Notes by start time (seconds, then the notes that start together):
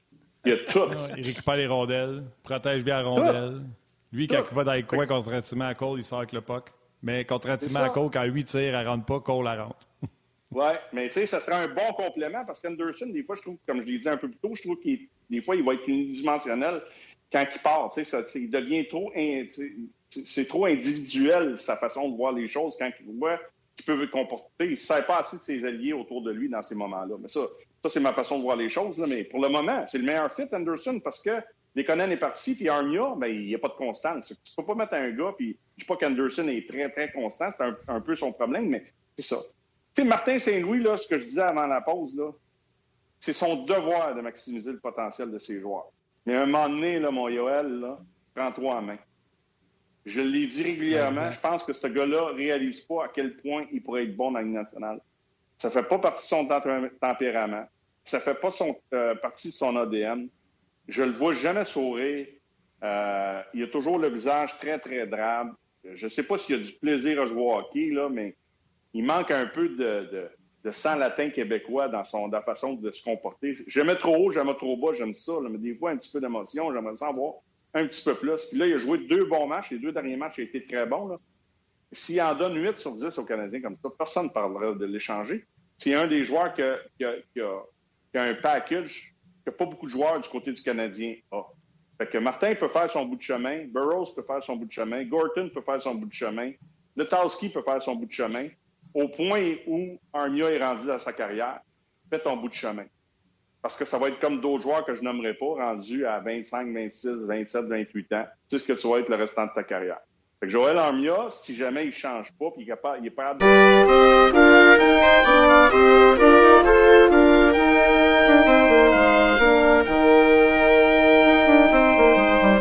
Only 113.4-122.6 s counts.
113.40 G3 G4 B4 D5
113.85 C4 C5 D#5
114.31 D4 F4 A#4 F5
114.76 D#4 G5
115.02 C5
115.24 B3 D4 D5
115.48 F5
115.69 C4 G4 C5 D#5
116.16 D4 F4 A#4 D5
116.41 D#4
116.64 F4 A4 C5
117.10 D4 A#4 F5
117.52 D#4 G5
118.26 D4
118.45 C4 C5
118.68 A#3
118.91 G#3 F5
119.38 A#3 D4 A#4
119.85 D#3 D#4 G5
121.25 D#4
121.46 D4
121.71 C4 C5
121.97 A#3
122.16 G#3
122.41 G3